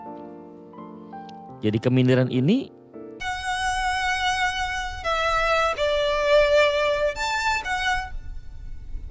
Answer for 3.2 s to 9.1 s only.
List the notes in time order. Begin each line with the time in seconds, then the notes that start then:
3.20 F#5
5.03 E5
5.77 D5
7.15 A5
7.64 F#5